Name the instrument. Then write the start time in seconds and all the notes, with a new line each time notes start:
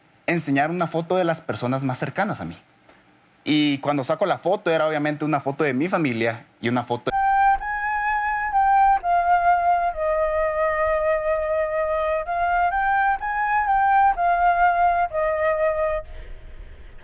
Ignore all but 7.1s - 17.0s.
flute
7.10 G5
7.59 G#5
8.52 G5
9.02 F5
9.93 D#5
12.25 F5
12.70 G5
13.20 G#5
13.67 G5
14.15 F5
15.10 D#5